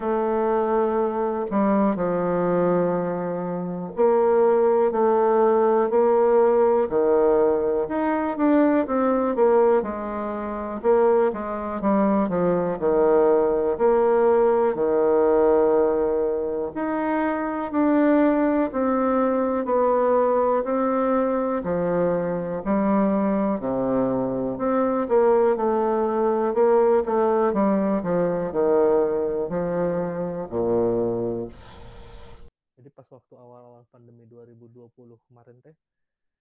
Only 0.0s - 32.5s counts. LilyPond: \new Staff \with { instrumentName = "bassoon" } { \time 4/4 \tempo 4 = 61 a4. g8 f2 | ais4 a4 ais4 dis4 | dis'8 d'8 c'8 ais8 gis4 ais8 gis8 | g8 f8 dis4 ais4 dis4~ |
dis4 dis'4 d'4 c'4 | b4 c'4 f4 g4 | c4 c'8 ais8 a4 ais8 a8 | g8 f8 dis4 f4 ais,4 | }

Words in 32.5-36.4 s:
Jadi pas waktu awal-awal pandemi 2020 kemarin teh